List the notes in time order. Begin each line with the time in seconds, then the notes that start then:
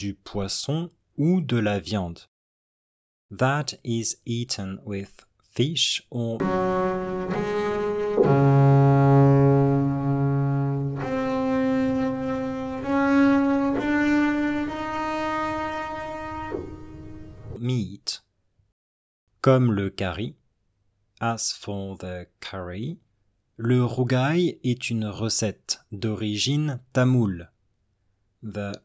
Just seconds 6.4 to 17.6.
6.40 F#3
7.34 G#3
8.25 C#3
11.02 C4
12.83 C#4
13.78 D4
14.67 D#4